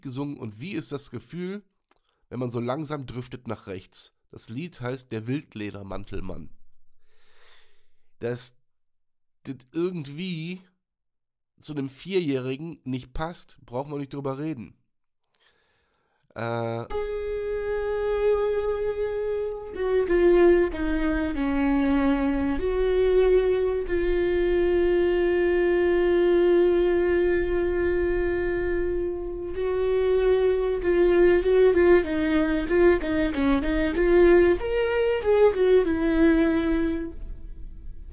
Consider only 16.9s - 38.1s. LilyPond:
\new Staff \with { instrumentName = "viola" } { \time 4/4 \tempo 4 = 95 gis'1~ | gis'8 fis'8 f'4 dis'4 cis'4~ | cis'4 fis'2 f'4~ | f'1~ |
f'1 | fis'2 f'4 fis'8 f'8 | dis'4 f'8 dis'8 cis'8 dis'8 f'4 | ais'4 gis'8 fis'8 e'2 | }